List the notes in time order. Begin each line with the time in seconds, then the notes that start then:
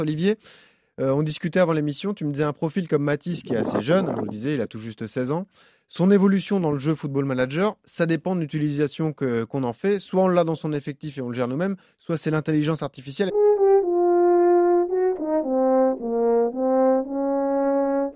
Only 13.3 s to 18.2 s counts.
13.30 G#4
13.57 G4
13.82 F4
14.88 F#4
15.18 D#4
15.43 C4
15.99 A#3
16.51 C4
17.03 C#4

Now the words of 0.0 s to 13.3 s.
Olivier, euh, on discutait avant l'émission, tu me disais un profil comme Matisse qui est assez jeune, on le disait, il a tout juste 16 ans. Son évolution dans le jeu Football Manager, ça dépend de l'utilisation qu'on en fait. Soit on l'a dans son effectif et on le gère nous-mêmes, soit c'est l'intelligence artificielle